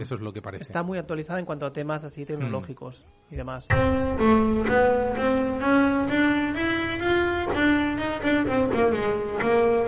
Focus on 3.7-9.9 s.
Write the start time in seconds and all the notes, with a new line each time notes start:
3.70 C4
4.18 A3
4.68 B3
5.16 C4
5.60 C#4
6.09 D4
6.54 E4
6.99 F4
7.54 D4
7.97 D#4
8.22 D4
8.47 C4
8.73 A#3
8.92 G#3
9.41 A#3